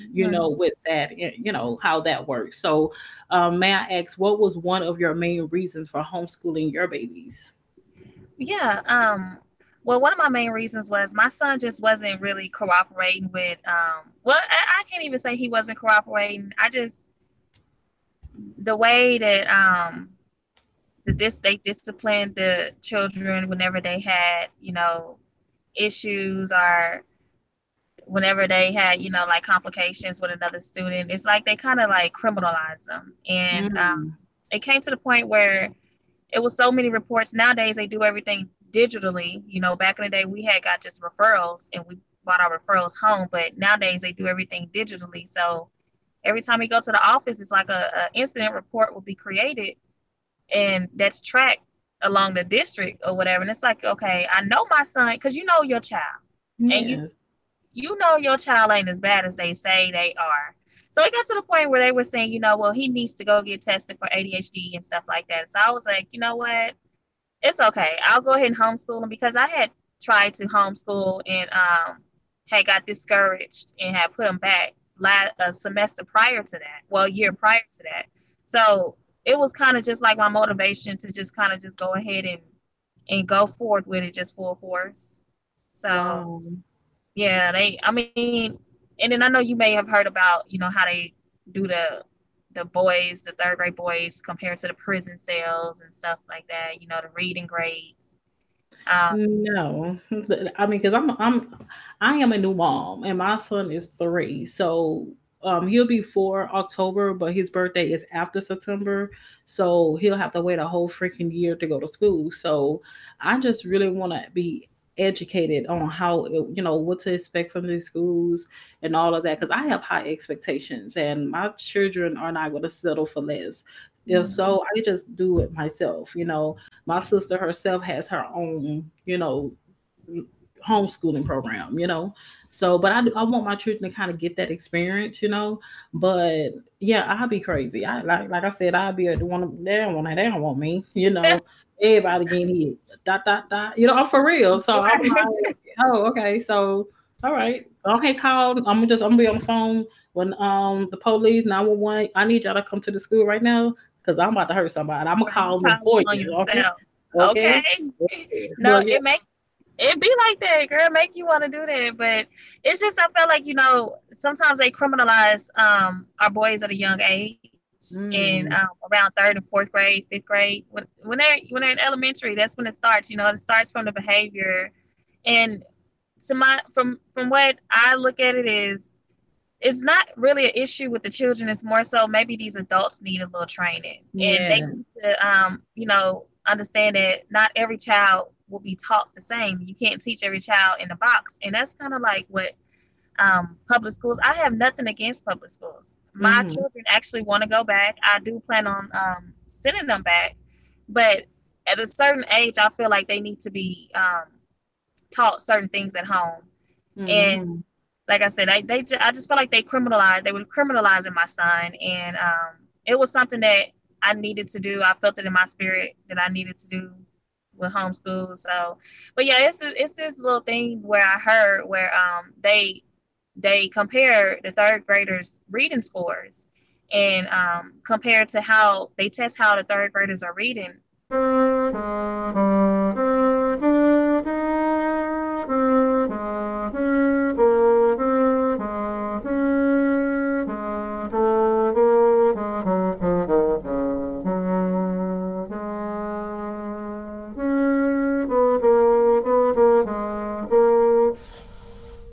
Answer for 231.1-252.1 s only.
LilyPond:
\new Staff \with { instrumentName = "bassoon" } { \time 4/4 \tempo 4 = 96 c'4 gis4 g4 c'4 | d'4 dis'2 c'4 | gis4 cis'4 ais4 c'4 | gis4 cis'2 gis4 |
a4 ais4 gis8 fis8 f8 dis8 | cis4 fis2 gis4~ | gis2 cis'4. b8 | ais4 b8 ais8 gis4 ais4 | }